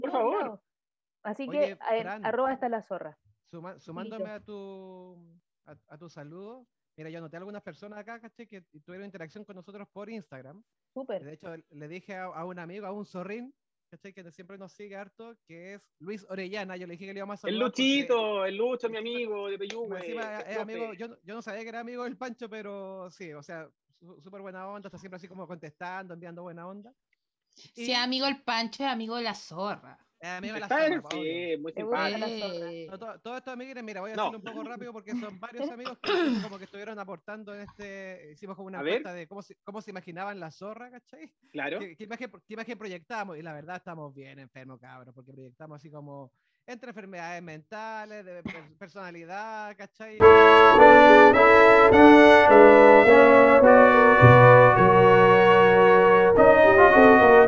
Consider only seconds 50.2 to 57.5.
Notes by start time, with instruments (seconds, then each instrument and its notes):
50.20 tuba A3, trombone E4, horn A4, trumpet C#5
50.77 tuba B3, trombone D4, trumpet D5
51.06 horn G#4
51.32 tuba C#4, trombone E4, horn A4, trumpet E5
51.91 tuba D4, trombone D4, trumpet F#5
52.47 tuba G#3, horn B4, trumpet E5
53.04 tuba A#3, trombone C#4, horn C#5
53.60 tuba B3, trombone F#4, trumpet D5
53.92 horn A#4
54.16 tuba B2, horn B4
54.75 tuba F#3, horn A#4, trumpet C#5
56.36 tuba C#4, trombone D#4, trumpet D#5
56.63 horn G4
56.77 trombone F4
56.91 tuba C4, trombone F#4, horn A4
57.19 tuba A#3, horn A#4